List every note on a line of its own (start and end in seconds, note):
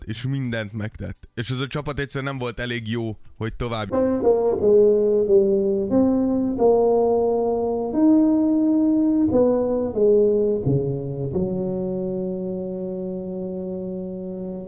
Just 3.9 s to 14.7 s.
3.92 4.22 C4
4.22 4.56 A#3
4.60 5.27 G#3
5.27 5.89 G3
5.89 6.57 C4
6.58 7.93 A#3
7.93 9.27 D#4
9.31 9.94 B3
9.94 10.61 G#3
10.65 11.32 C#3
11.33 14.67 F#3